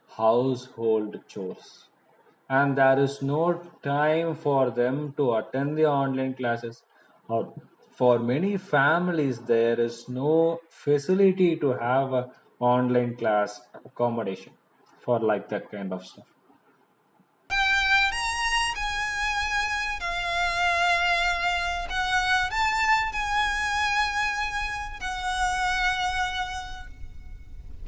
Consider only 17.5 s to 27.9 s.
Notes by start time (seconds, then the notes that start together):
17.50 G5
18.11 A#5
18.75 G#5
19.99 F5
21.89 F#5
22.50 A5
23.12 G#5
24.99 F#5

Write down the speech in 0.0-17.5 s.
household chores. And there is no time for them to attend the online classes. Or for many families there is no facility to have a online class accommodation for like that kind of stuff